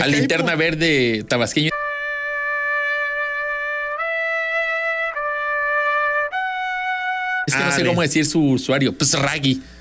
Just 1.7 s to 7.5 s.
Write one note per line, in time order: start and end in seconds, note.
1.70 3.97 D5
3.97 5.12 E5
5.14 6.29 D5
6.31 7.46 F#5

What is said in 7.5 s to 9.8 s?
Es que no Ah, sé cómo decir su usuario. Pues Raggy